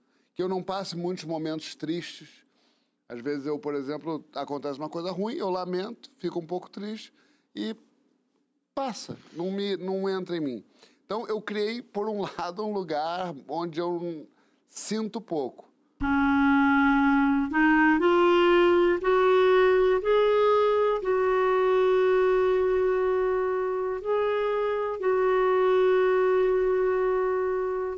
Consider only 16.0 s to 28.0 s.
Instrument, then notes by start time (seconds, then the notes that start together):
clarinet
16.00 C#4
17.50 D#4
17.99 F4
19.01 F#4
20.01 G#4
21.02 F#4
24.00 G#4
25.00 F#4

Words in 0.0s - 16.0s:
que eu não passe muitos momentos tristes. Às vezes eu, por exemplo, acontece uma coisa ruim, eu lamento, fico um pouco triste e passa, não, me, não entra em mim. Então eu criei, por um lado, um lugar onde eu sinto pouco.